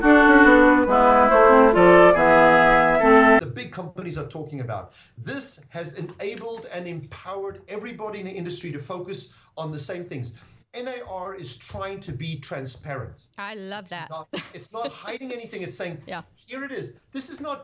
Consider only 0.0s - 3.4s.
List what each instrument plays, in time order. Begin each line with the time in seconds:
0.00 bassoon D4, clarinet D4, oboe F#4, flute A4
0.27 bassoon C#4
0.43 bassoon B3
0.67 flute B4
0.86 bassoon G#3, clarinet B3, oboe E4
1.28 clarinet A3, bassoon A3, flute C5
1.49 clarinet C4
1.71 bassoon F3, clarinet F4, oboe A4, flute D5
2.13 bassoon E3, clarinet B3, oboe G#4, flute E5
2.99 bassoon A3, clarinet C4, oboe A4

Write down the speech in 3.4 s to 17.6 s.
the big companies are talking about. This has enabled and empowered everybody in the industry to focus on the same things. NAR is trying to be transparent. I love that. Not- it's not hiding anything. It's saying, Yeah. here it is. This is not